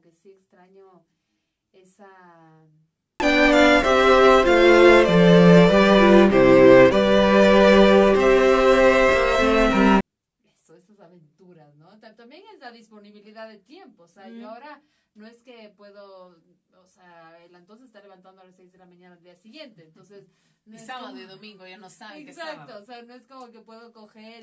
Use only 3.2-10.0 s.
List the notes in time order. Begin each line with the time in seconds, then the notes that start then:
3.20 B3 D4 D5 G5
3.52 F5
3.82 C4 G4 C5 E5
4.43 A3 F4 F5
5.04 F3 A4 D5
5.67 G3 G4 B4
5.99 F4
6.29 C3 E4 G4 C5
6.90 G3 G4 B4 D5
8.14 C4 C5 E5
9.12 A#3
9.38 A3 C4
9.70 G3 A#4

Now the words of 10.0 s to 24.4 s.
eso, esas aventuras, ¿no? También es la disponibilidad de tiempo, o sea, yo ahora no es que puedo, o sea, el entonces está levantando a las 6 de la mañana al día siguiente, entonces... No y sábado y domingo ya no saben Exacto, o sea, no es como que puedo coger